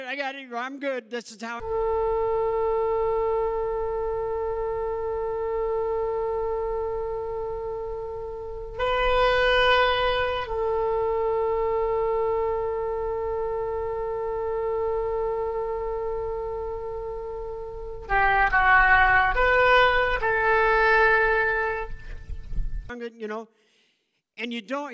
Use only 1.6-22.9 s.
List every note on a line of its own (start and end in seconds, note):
1.60 8.78 A4
8.78 10.47 B4
10.47 18.07 A4
18.08 18.50 G4
18.51 19.35 F#4
19.35 20.19 B4
20.21 21.90 A4